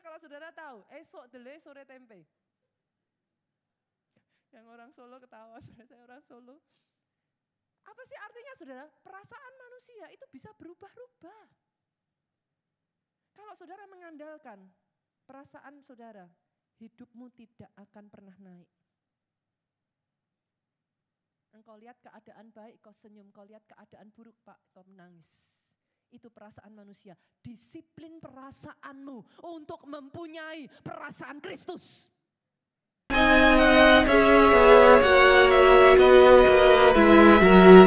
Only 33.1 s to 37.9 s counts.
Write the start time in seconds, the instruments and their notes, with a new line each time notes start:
33.10 cello C4, viola D#4, violin D#5 G#5
33.57 violin F#5
34.06 cello C#4, viola G#4, violin C#5 E5
34.52 cello B3
35.01 cello A#3, viola F#4, violin F#5
35.50 violin E5
35.97 cello B3, violin B4 D#5
36.47 cello A#3
36.94 cello G#3, viola E4, violin E5
37.39 cello F#3, viola F#4, violin A#4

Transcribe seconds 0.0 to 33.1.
kalau saudara tahu, esok dele sore tempe. Yang orang Solo ketawa, saudara saya orang Solo. Apa sih artinya saudara? Perasaan manusia itu bisa berubah-ubah. Kalau saudara mengandalkan perasaan saudara, hidupmu tidak akan pernah naik. Engkau lihat keadaan baik, kau senyum. Kau lihat keadaan buruk, Pak, kau menangis. Itu perasaan manusia. Disiplin perasaanmu untuk mempunyai perasaan Kristus.